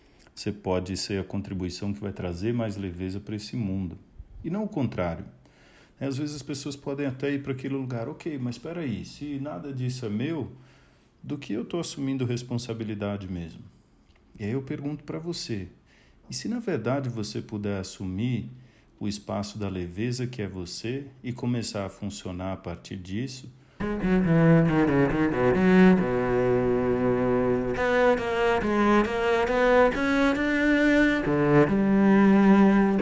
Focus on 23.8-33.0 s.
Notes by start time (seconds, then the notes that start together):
23.80 G#3
24.02 F#3
24.24 E3
24.69 D#3
24.88 C#3
25.11 D#3
25.32 B2
25.54 F#3
26.00 B2
27.76 B3
28.17 A#3
28.62 G#3
29.05 A#3
29.47 B3
29.95 C#4
30.35 D4
31.26 D3
31.67 G3